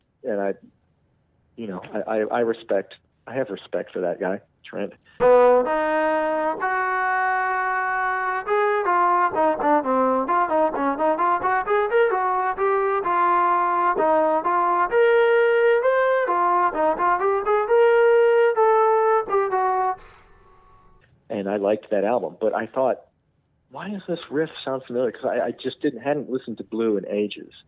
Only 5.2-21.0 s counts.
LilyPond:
\new Staff \with { instrumentName = "trombone" } { \time 4/4 \tempo 4 = 130 b4 dis'2 fis'4~ | fis'2. gis'4 | f'4 dis'8 d'8 c'4 f'8 dis'8 | cis'8 dis'8 f'8 fis'8 gis'8 ais'8 fis'4 |
g'4 f'2 dis'4 | f'4 ais'2 c''4 | f'4 dis'8 f'8 g'8 gis'8 ais'4~ | ais'4 a'4. g'8 fis'4 | }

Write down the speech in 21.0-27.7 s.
and I liked that album. But I thought, why does this riff sound familiar? Because I, I just didn't hadn't listened to Blue in ages,